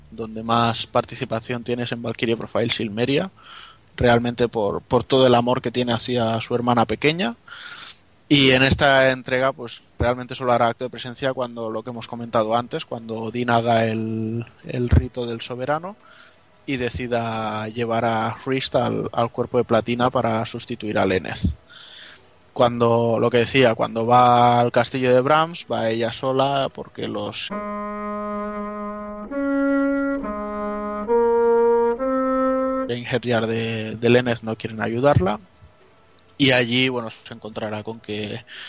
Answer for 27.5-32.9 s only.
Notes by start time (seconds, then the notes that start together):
27.50 G#3
29.29 C#4
30.22 G#3
31.06 A#3
31.97 C4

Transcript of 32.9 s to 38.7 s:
Einherjar de, de no quieren ayudarla. Y allí, bueno, se encontrará con que